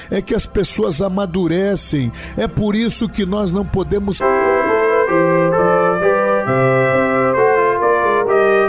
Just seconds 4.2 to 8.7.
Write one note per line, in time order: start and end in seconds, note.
4.20 4.41 C4
4.20 5.07 E4
4.20 4.65 G4
4.20 5.55 C5
4.43 4.65 B3
4.66 5.08 A3
4.66 4.88 A4
4.88 5.08 B4
5.07 5.54 E3
5.07 5.52 G4
5.07 5.99 C5
5.52 6.00 F3
5.52 5.97 A4
5.52 6.45 D5
6.00 6.45 G3
6.00 7.36 G4
6.00 6.46 B4
6.45 6.91 C3
6.45 7.78 C5
6.45 7.33 E5
6.92 7.34 C4
7.33 7.80 A3
7.33 7.57 F#4
7.33 7.78 C5
7.57 8.25 F4
7.78 8.02 A#3
7.78 8.68 A#4
7.78 8.26 D5
8.02 8.25 G#3
8.26 8.69 G3
8.26 8.69 G4
8.26 8.69 D#5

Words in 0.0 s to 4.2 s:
é que as pessoas amadurecem. É por isso que nós não podemos